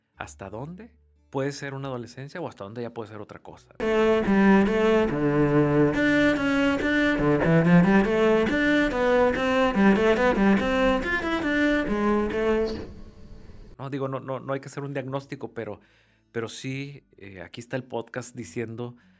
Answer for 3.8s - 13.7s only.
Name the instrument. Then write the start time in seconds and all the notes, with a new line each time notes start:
cello
3.80 A3
4.26 G3
4.66 A3
5.10 D3
5.94 D4
6.36 C#4
6.81 D4
7.19 D3
7.44 E3
7.65 F3
7.84 G3
8.04 A3
8.49 D4
8.91 B3
9.35 C4
9.74 G3
9.96 A3
10.16 B3
10.35 G3
10.60 C4
11.03 F4
11.22 E4
11.42 D4
11.88 G#3
12.32 A3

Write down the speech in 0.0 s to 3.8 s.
hasta dónde puede ser una adolescencia o hasta dónde ya puede ser otra cosa.